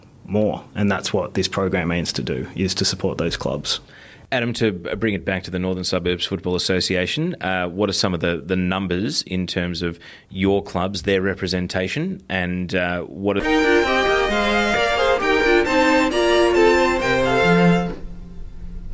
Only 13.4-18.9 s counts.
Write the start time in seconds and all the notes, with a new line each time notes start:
13.40 D#4 A#4 G5
13.63 D4 F4
13.82 C4 G4 D#5
14.07 A#3
14.28 G#3 C5 F5
14.72 A#3 A#4 D5
14.97 G#4 C5
15.18 D#4 G4 A#4 G5
15.43 D4 F4
15.64 C4 D#4 C5 A5
16.10 A#3 F4 D5 A#5
16.53 C4 A4 A5
16.77 C5
17.00 C3 A#4 G5
17.24 A4 F5
17.42 F3